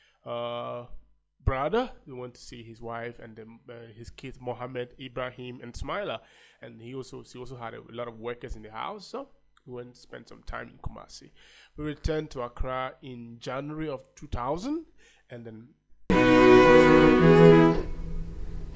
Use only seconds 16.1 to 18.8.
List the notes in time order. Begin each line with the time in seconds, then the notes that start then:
16.10 B2 D#4 F#4 B4
16.62 D#3 B3
17.19 E3 G#4
17.49 E4